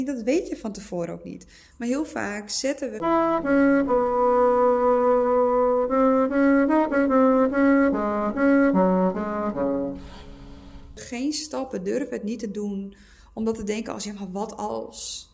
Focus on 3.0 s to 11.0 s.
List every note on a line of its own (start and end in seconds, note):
3.00 3.41 E4
3.43 3.84 C#4
3.86 5.88 B3
5.88 6.29 C4
6.29 6.67 C#4
6.67 6.88 D#4
6.90 7.08 C#4
7.08 7.49 C4
7.50 7.91 C#4
7.91 8.32 G#3
8.34 8.73 C#4
8.73 9.13 F#3
9.13 9.53 G#3
9.53 9.93 C#3